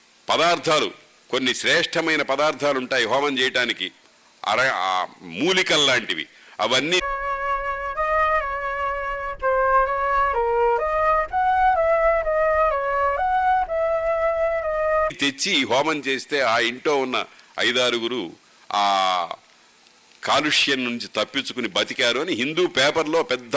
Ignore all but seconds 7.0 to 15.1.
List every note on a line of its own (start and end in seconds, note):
7.00 7.95 C#5
7.95 8.40 D#5
8.40 9.35 C#5
9.41 9.85 C5
9.85 10.33 C#5
10.33 10.78 A#4
10.78 11.26 D#5
11.30 11.75 F#5
11.75 12.23 E5
12.23 12.71 D#5
12.71 13.17 C#5
13.17 13.65 F#5
13.67 14.62 E5
14.62 15.09 D#5